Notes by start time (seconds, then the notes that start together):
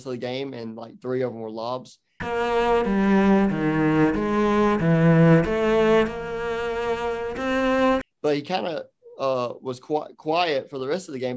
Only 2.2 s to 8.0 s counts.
2.21 A#3
2.85 G3
3.49 D#3
4.14 G#3
4.80 E3
5.44 A3
6.07 A#3
7.36 C4